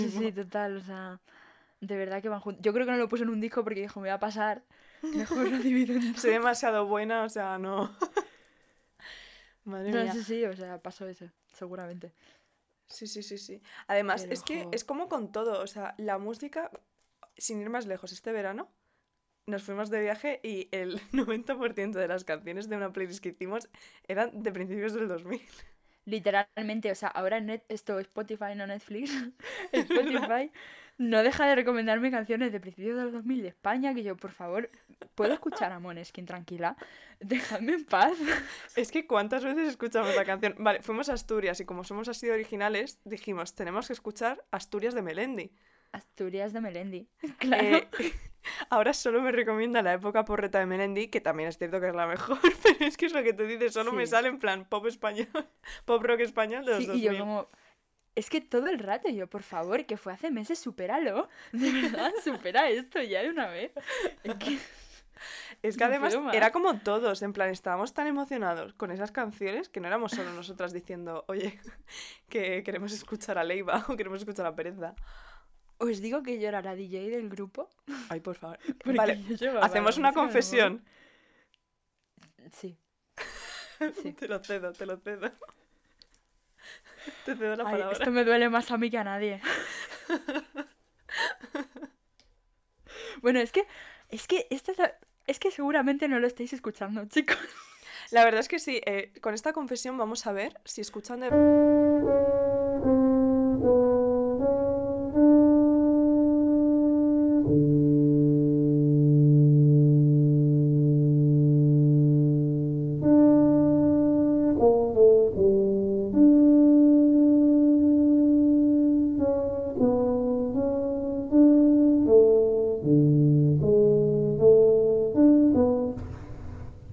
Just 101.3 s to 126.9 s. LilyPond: \new Staff \with { instrumentName = "tuba" } { \time 4/4 \tempo 4 = 78 d'4 cis'4 c'4 b4 | cis'4 d'2. | d1~ | d2.~ d16 d'8.~ |
d'4~ d'16 ais8 a8 g4 d'8.~ | d'2.~ d'16 cis'8. | b4 cis'4 d'4 a4 | d4 gis4 a4 d'8 b8 | }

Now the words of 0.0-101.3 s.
mismo. sí, total, o sea... De verdad que van juntos. Yo creo que no lo puse en un disco porque dijo, me va a pasar. Mejor lo divido en. Soy demasiado buena, o sea, no. Madre No, mía. sí, sí, o sea, pasó eso, seguramente. Sí, sí, sí, sí. Además, Pero, es que jo. es como con todo, o sea, la música, sin ir más lejos, este verano nos fuimos de viaje y el 90% de las canciones de una playlist que hicimos eran de principios del 2000. Literalmente, o sea, ahora en net, esto Spotify, no Netflix, Spotify no deja de recomendarme canciones de principios del 2000 de España que yo, por favor, ¿puedo escuchar a Måneskin tranquila? Dejadme en paz. Es que cuántas veces escuchamos la canción. Vale, fuimos a Asturias y como somos así de originales, dijimos, tenemos que escuchar Asturias de Melendi. Asturias de Melendi. Claro. Eh, ahora solo me recomienda la época porreta de Melendi, que también es cierto que es la mejor, pero es que es lo que te dice, solo me Sí. sale en plan pop español, pop rock español de los Sí, y yo 2000. como... Es que todo el rato yo, por favor, que fue hace meses, supéralo. De verdad, supera esto ya de una vez. Es que... Es que además era como todos, en plan, estábamos tan emocionados con esas canciones que no éramos solo nosotras diciendo, oye, que queremos escuchar a Leiva o queremos escuchar a Pereza. Os digo que yo era la DJ del grupo. Ay, por favor. Vale, hacemos una confesión. Sí. Sí. Te lo cedo, te lo cedo. Te cedo la Ay, palabra. esto me duele más a mí que a nadie. bueno, es que, es que, esta es, la- es que seguramente no lo estáis escuchando, chicos. La verdad es que sí, eh, con esta confesión vamos a ver si escuchan de